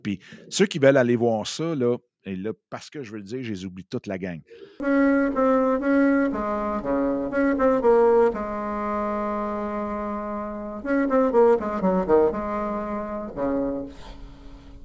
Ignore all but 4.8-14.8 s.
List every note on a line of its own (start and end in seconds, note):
4.80 5.30 C#4
5.34 5.80 C4
5.80 6.30 C#4
6.32 6.81 G#3
6.81 7.30 C#3
7.30 7.55 C#4
7.58 7.81 C4
7.81 8.31 A#3
8.33 10.82 G#3
10.82 11.07 C#4
11.09 11.32 C4
11.32 11.57 A#3
11.59 11.81 G#3
11.81 12.06 F#3
12.06 12.31 D#3
12.31 13.31 G#3
13.35 13.85 C#3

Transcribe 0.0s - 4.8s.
Puis ceux qui veulent aller voir ça, là, et là, parce que je veux le dire, je les oublie toute la gang.